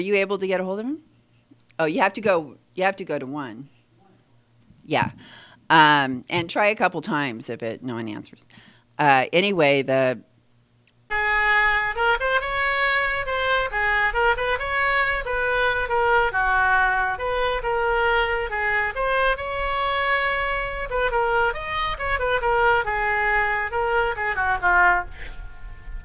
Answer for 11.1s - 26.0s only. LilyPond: \new Staff \with { instrumentName = "oboe" } { \time 4/4 \tempo 4 = 138 gis'2 ais'8 c''8 cis''4~ | cis''4 c''4 gis'4 ais'8 b'8 | cis''4. b'4. ais'4 | fis'2 b'4 ais'4~ |
ais'4 gis'4 c''4 cis''4~ | cis''2~ cis''8 b'8 ais'4 | dis''4 cis''8 b'8 ais'4 gis'4~ | gis'4 ais'4 gis'8 fis'8 f'4 | }